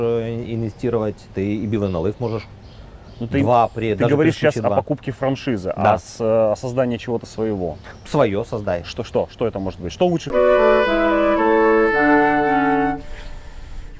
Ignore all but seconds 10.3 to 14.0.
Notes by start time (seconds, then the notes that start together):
10.30 B3 F#4 B4 D5
10.56 A3
10.85 G#3 E4 E5
11.10 D5
11.36 A3 A4 C#5
11.90 D3 D4 F#5
12.43 C#4